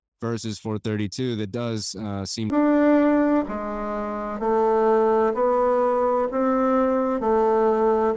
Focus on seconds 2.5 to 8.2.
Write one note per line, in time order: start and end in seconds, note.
2.50 3.44 D4
3.48 4.39 G#3
4.39 5.33 A3
5.34 6.28 B3
6.31 7.20 C4
7.20 8.14 A3